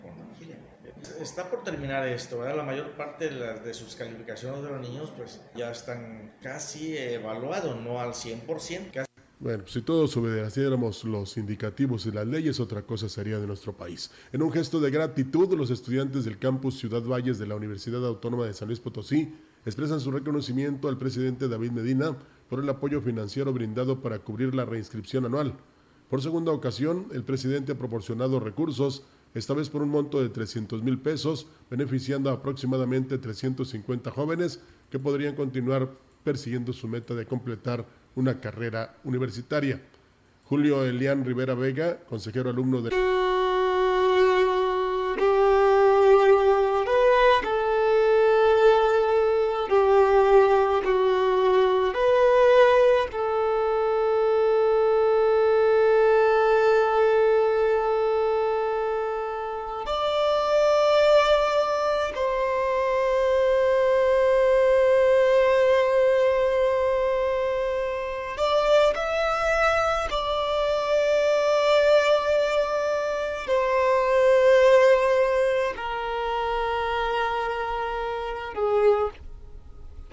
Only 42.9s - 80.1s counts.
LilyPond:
\new Staff \with { instrumentName = "violin" } { \time 4/4 \tempo 4 = 53 fis'2 g'4. b'8 | a'2 g'4 fis'4 | b'4 a'2.~ | a'2. d''4~ |
d''4 c''2.~ | c''2~ c''8 d''8 e''4 | d''2. c''4~ | c''4 ais'2~ ais'8 gis'8 | }